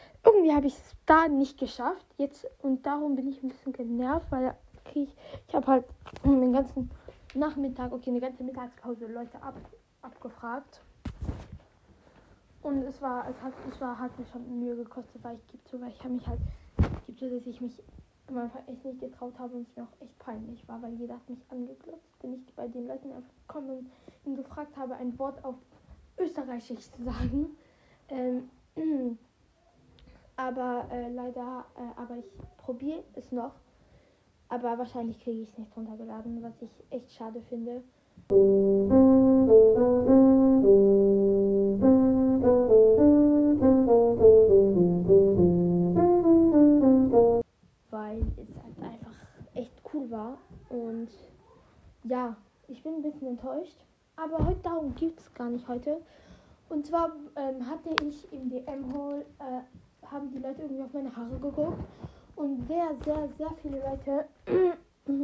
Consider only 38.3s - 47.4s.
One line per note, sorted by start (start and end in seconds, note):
38.30 38.89 G3
38.90 39.47 C4
39.47 39.75 A3
39.75 40.05 B3
40.06 40.62 C4
40.62 41.80 G3
41.81 42.40 C4
42.43 42.68 B3
42.68 42.97 A3
42.97 43.56 D4
43.61 43.87 C4
43.87 44.16 A#3
44.19 44.48 A3
44.48 44.75 G3
44.75 45.04 F3
45.07 45.36 G3
45.36 45.95 F3
45.95 46.23 F4
46.23 46.52 E4
46.52 46.80 D4
46.80 47.10 C4
47.13 47.41 A#3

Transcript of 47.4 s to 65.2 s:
weil es halt einfach echt cool war. Und ja, ich bin ein bisschen enttäuscht. Aber heute darum gibt es gar nicht heute. Und zwar ähm, hatte ich im DM-Hall, äh, haben die Leute irgendwie auf meine Haare geguckt. Und sehr, sehr, sehr viele Leute,